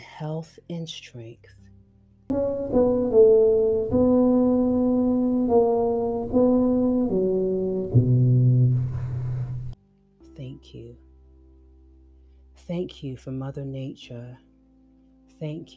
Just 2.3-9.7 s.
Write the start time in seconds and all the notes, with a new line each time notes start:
2.30 C#4
2.73 B3
3.10 A3
3.91 B3
5.48 A#3
6.33 B3
7.09 F#3
7.94 B2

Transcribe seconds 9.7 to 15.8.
Thank you. Thank you for Mother Nature. Thank